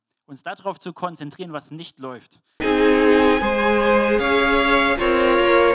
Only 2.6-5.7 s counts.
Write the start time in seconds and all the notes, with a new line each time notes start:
2.60 C4 D#4 G#4 G#5
3.40 G#3 G#4 C5
4.18 C#4 C#5 F5
4.97 C4 F4 A#4 C#5
5.39 A#3